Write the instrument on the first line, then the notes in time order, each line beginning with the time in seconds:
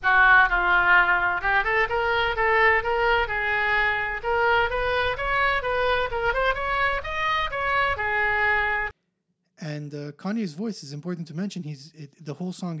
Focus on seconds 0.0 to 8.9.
oboe
0.02 F#4
0.49 F4
1.41 G4
1.64 A4
1.89 A#4
2.36 A4
2.83 A#4
3.27 G#4
4.23 A#4
4.70 B4
5.17 C#5
5.62 B4
6.11 A#4
6.33 C5
6.54 C#5
7.03 D#5
7.51 C#5
7.97 G#4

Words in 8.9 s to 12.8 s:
And uh, Kanye's voice is important to mention. He's it, the whole song.